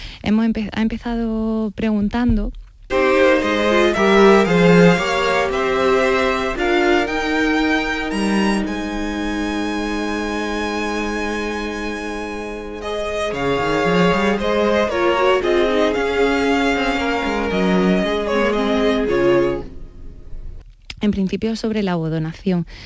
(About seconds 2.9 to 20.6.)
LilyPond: <<
  \new Staff \with { instrumentName = "violin" } { \time 4/4 \tempo 4 = 115 c''4 dis''4 e''4 f''4~ | f''4 e''2 f''4 | g''2 ais''4 gis''4~ | gis''1~ |
gis''2. dis''4 | f''2 dis''4 cis''4 | dis''4 f''2. | dis''4. cis''8 dis''4 cis''4 | }
  \new Staff \with { instrumentName = "violin" } { \time 4/4 g'4 c''4 ais'4 c''4 | cis''4 c''2 ais'4~ | ais'2. c''4~ | c''1~ |
c''1 | cis''2 c''4 ais'4 | gis'2. ais'4~ | ais'4 gis'2. | }
  \new Staff \with { instrumentName = "viola" } { \time 4/4 dis'4. f'8 g'4 gis'4 | g'2. f'4 | dis'1~ | dis'1~ |
dis'2. gis'4~ | gis'2. f'8 fis'8 | f'8 dis'8 cis'2.~ | cis'4. c'16 ais16 c'4 f'4 | }
  \new Staff \with { instrumentName = "cello" } { \time 4/4 c'8 ais8 gis4 g4 f4 | ais4 c'2 d'4 | dis'2 g4 gis4~ | gis1~ |
gis1 | cis8 dis8 f8 g8 gis4 ais4 | c'4 cis'4. c'8 ais8 gis8 | fis4 gis2 cis4 | }
>>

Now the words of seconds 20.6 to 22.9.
en principio sobre la abodonación,